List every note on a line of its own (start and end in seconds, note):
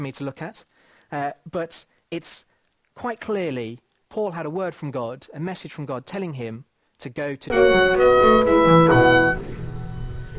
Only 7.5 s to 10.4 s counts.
7.50 7.71 A#3
7.50 8.42 F#4
7.50 7.99 C#5
7.50 7.97 F#5
7.71 7.94 F#3
7.94 8.17 B3
7.94 9.39 B4
7.94 8.45 D#5
8.22 8.45 A3
8.42 8.65 G#3
8.42 9.35 E4
8.42 8.90 E5
8.65 8.89 E3
8.90 9.38 B2
8.90 9.36 F#5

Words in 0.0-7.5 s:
me to look at, uh, but it's quite clearly Paul had a word from God, a message from God telling him to go to